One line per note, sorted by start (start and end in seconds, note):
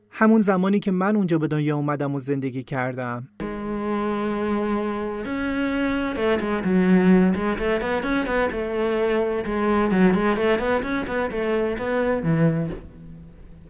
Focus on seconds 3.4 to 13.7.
3.40 5.25 G#3
5.25 6.15 C#4
6.15 6.39 A3
6.40 6.63 G#3
6.64 7.34 F#3
7.35 7.58 G#3
7.58 7.81 A3
7.81 8.03 B3
8.03 8.26 C#4
8.26 8.49 B3
8.51 9.44 A3
9.45 9.91 G#3
9.91 10.14 F#3
10.14 10.36 G#3
10.36 10.59 A3
10.59 10.82 B3
10.82 11.06 C#4
11.07 11.30 B3
11.30 11.77 A3
11.78 12.23 B3
12.23 12.69 E3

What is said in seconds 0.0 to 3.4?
همون زمانی که من اونجا به دنیا اومدم و زندگی کردم.